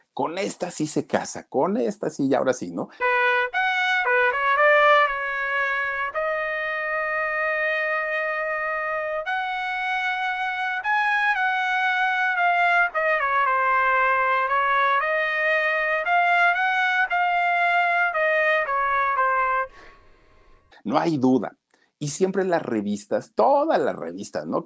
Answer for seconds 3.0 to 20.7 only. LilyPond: \new Staff \with { instrumentName = "trumpet" } { \time 4/4 \tempo 4 = 115 b'4 fis''4 b'8 cis''8 d''4 | cis''2 dis''2~ | dis''1 | fis''2. gis''4 |
fis''2 f''4 dis''8 cis''8 | c''2 cis''4 dis''4~ | dis''4 f''4 fis''4 f''4~ | f''4 dis''4 cis''4 c''4 | }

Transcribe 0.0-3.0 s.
con esta sí se casa, con esta sí y ahora sí, ¿no?